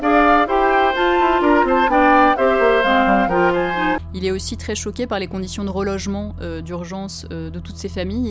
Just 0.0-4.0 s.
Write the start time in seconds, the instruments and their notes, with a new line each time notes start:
0.00 bassoon D4, clarinet G#4, oboe D5, flute F5
0.46 bassoon E4, clarinet G4, oboe C5, flute G5
0.94 bassoon F4, clarinet F4, flute A5
1.19 bassoon E4
1.40 bassoon D4, oboe A#4, flute A#5
1.63 bassoon C4, oboe C5, flute A5
1.87 bassoon B3, clarinet D4, oboe D5, flute G5
2.36 bassoon C4, clarinet G4, oboe C5, flute E5
2.59 bassoon A#3
2.82 bassoon G#3, clarinet C4, flute F5
3.05 bassoon G3
3.26 bassoon F3, clarinet F4, oboe A#4, flute G5
3.52 oboe C5, flute G#5
3.75 clarinet D#4